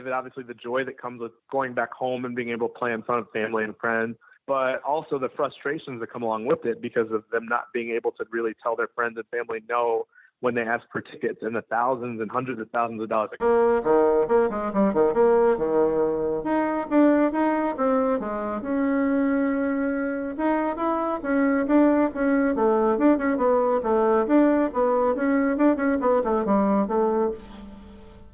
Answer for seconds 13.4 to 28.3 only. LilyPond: \new Staff \with { instrumentName = "bassoon" } { \time 4/4 \tempo 4 = 138 ais4 dis4 ais8 gis8 g8 dis8 | ais4 dis2 dis'4 | d'4 dis'4 c'4 gis4 | cis'1 |
dis'4 e'4 cis'4 d'4 | cis'4 a4 d'8 cis'8 b4 | a4 d'4 b4 cis'4 | d'8 cis'8 b8 a8 g4 a4 | }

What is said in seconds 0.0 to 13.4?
of it obviously the joy that comes with going back home and being able to play in front of family and friends but also the frustrations that come along with it because of them not being able to really tell their friends and family no when they ask for tickets and the thousands and hundreds of thousands of dollars it